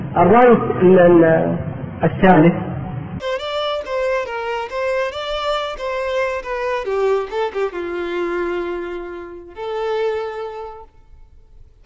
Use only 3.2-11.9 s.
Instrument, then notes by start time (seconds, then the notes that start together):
violin
3.20 C5
3.39 D5
3.86 C5
4.25 A#4
4.70 C5
5.11 D5
5.77 C5
6.42 B4
6.85 G4
7.30 A4
7.53 G4
7.72 F4
9.54 A4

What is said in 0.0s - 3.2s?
الرأي الثالث